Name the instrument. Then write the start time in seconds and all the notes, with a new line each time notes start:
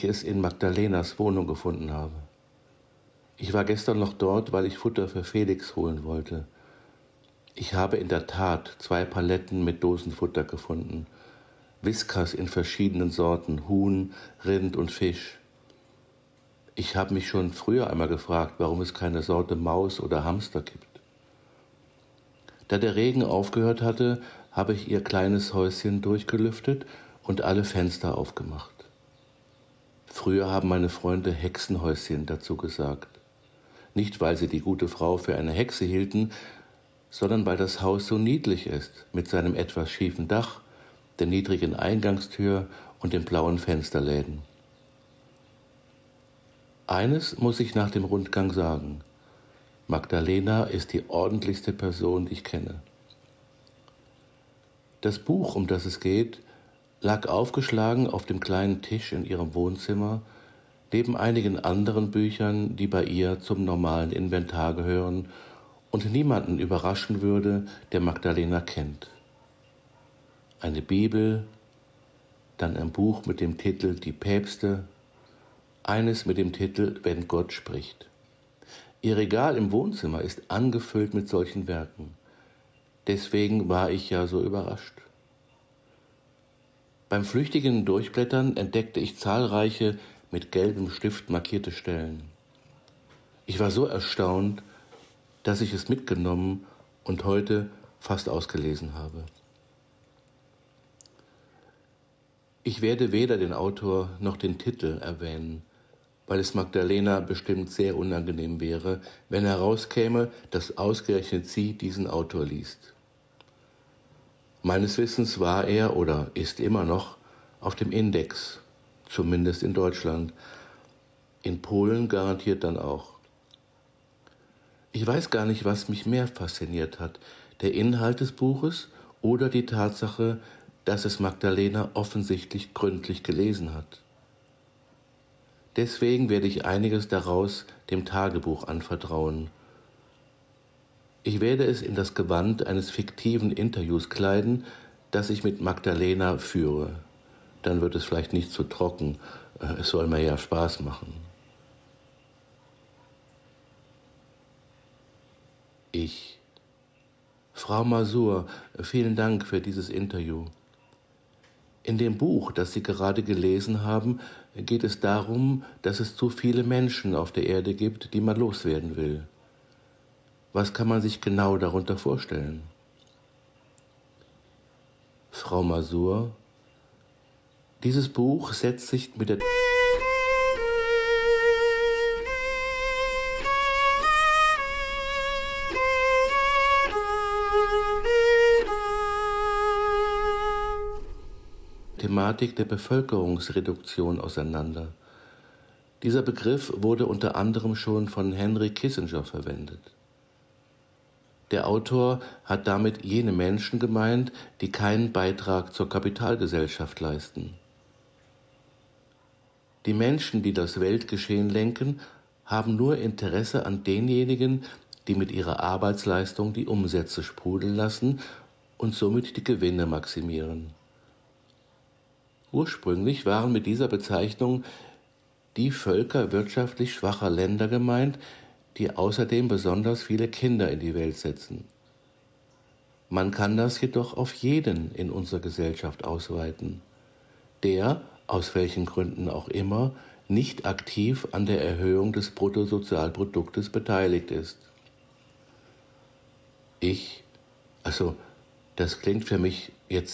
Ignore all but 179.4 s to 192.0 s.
viola
179.40 B4
180.00 C5
180.56 A#4
182.25 C5
183.44 C#5
184.02 D#5
184.56 C#5
185.74 C5
186.29 C#5
186.91 G#4
188.04 A#4
188.66 G#4